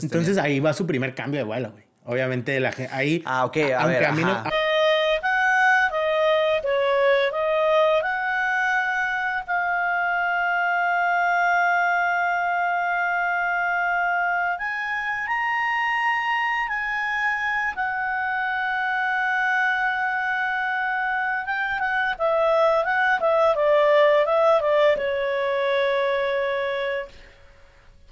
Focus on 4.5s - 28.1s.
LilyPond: \new Staff \with { instrumentName = "clarinet" } { \time 4/4 \tempo 4 = 85 dis''4 fis''4 dis''4 cis''4 | dis''4 fis''2 f''4~ | f''1~ | f''2~ f''16 gis''4 ais''8.~ |
ais''4~ ais''16 gis''4. fis''4~ fis''16~ | fis''1 | g''8 fis''8 e''4 fis''8 e''8 d''4 | e''8 d''8 cis''2. | }